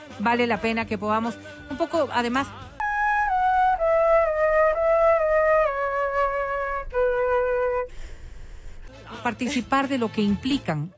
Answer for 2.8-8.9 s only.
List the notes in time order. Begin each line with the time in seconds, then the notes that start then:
2.80 G#5
3.28 F#5
3.78 E5
4.25 D#5
4.74 E5
5.18 D#5
5.65 C#5
6.92 B4